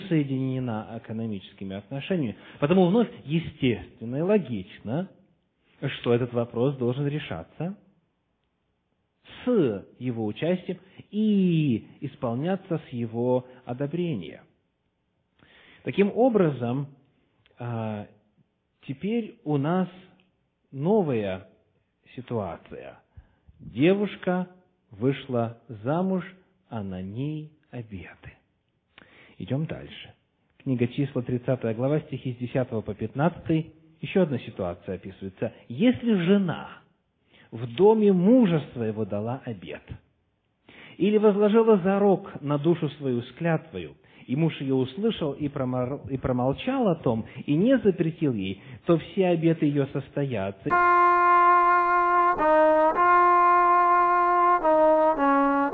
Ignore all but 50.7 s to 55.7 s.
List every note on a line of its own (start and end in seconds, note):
50.70 52.37 F4
52.38 52.94 D#4
52.95 54.61 F4
54.61 55.16 D#4
55.16 55.72 C#4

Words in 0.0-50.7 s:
соединена экономическими отношениями. Потому вновь естественно и логично, что этот вопрос должен решаться с его участием и исполняться с его одобрения. Таким образом, а, теперь у нас новая ситуация. Девушка вышла замуж, а на ней обеты. Идем дальше. Книга числа, 30 глава, стихи с 10 по 15. Еще одна ситуация описывается. Если жена в доме мужа своего дала обет, или возложила зарок на душу свою с клятвою, и муж ее услышал и промолчал о том, и не запретил ей, то все обеты ее состоятся,